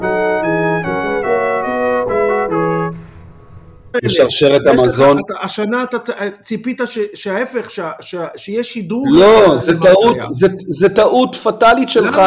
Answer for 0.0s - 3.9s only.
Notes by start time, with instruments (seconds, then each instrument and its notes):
0.00 tuba F#3, trombone D#4, horn A4, trumpet F#5
0.41 tuba E3, horn G#4, trumpet G#5
0.81 tuba F#3, trombone C#4, horn A#4, trumpet F#5
1.01 tuba G#3, horn B4
1.22 tuba A#3, trombone F#4, horn C#5, trumpet E5
1.62 tuba B3, horn B4, trumpet D#5
2.07 tuba G#3, trombone E4, trumpet E5
2.28 trombone F#4
2.48 tuba E3, trombone G#4, trumpet C#5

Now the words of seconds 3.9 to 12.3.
בשרשרת המזון. אתה- השנה אתה צ- ציפית ש- שההפך, ש- ש- שיהיה שידור. לא, זה. טעות, זה- זה טעות פטאלית שלך למה?